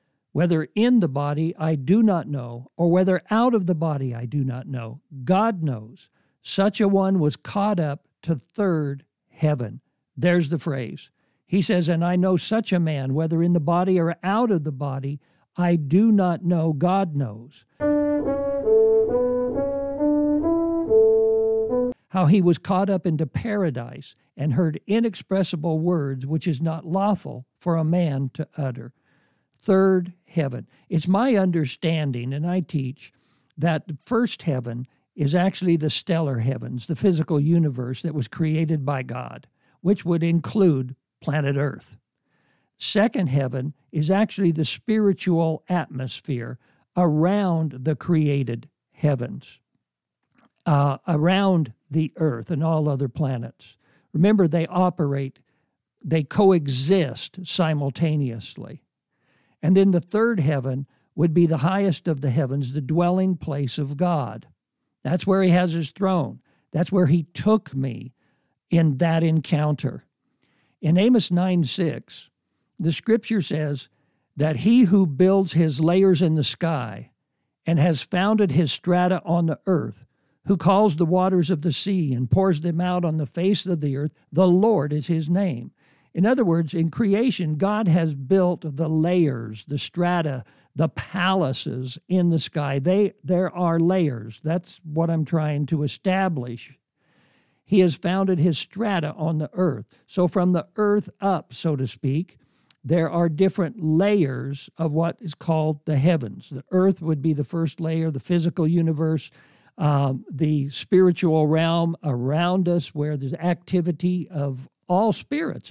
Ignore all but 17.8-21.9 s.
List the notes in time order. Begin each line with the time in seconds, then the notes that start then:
17.80 D4
18.25 C#4
18.63 A3
19.08 B3
19.54 C#4
19.98 D4
20.42 E4
20.88 A3
21.69 B3